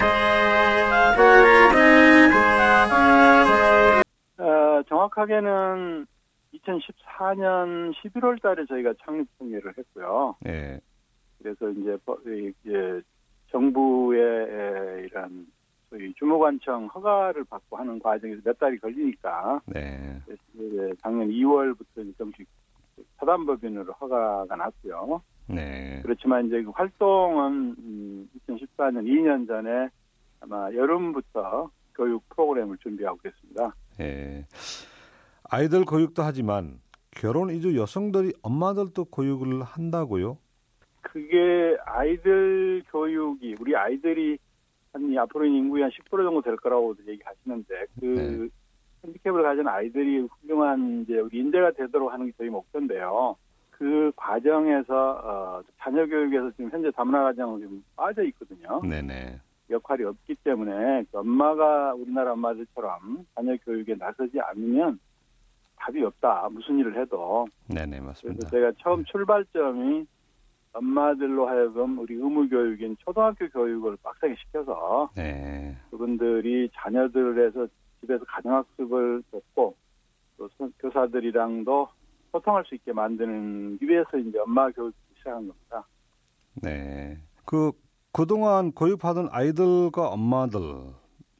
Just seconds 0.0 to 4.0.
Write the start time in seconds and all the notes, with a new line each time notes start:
0.00 G#3 G#4 C5 D#5
0.89 F5
1.14 A#3 F#4 C#5 F#5
1.42 F4 A#5
1.70 C4 D#4 D#5
1.78 G#5
2.30 G#3 G#4 C5
2.57 F#5
2.88 C#4 C#5 F5
3.45 G#3 C5 D#5
3.92 F#4